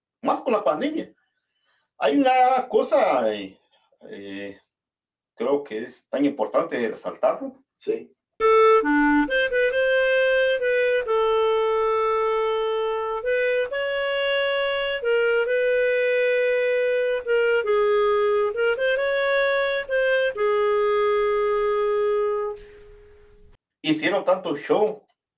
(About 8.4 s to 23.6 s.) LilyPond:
\new Staff \with { instrumentName = "clarinet" } { \time 4/4 \tempo 4 = 136 a'4 d'4 c''8 b'8 c''4~ | c''4 b'4 a'2~ | a'2. b'4 | cis''2. ais'4 |
b'1 | ais'4 gis'2 ais'8 c''8 | cis''2 c''4 gis'4~ | gis'1 | }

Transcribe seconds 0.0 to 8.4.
más con la pandemia. Hay una cosa, eh, eh, creo que es tan importante resaltarlo. Sí.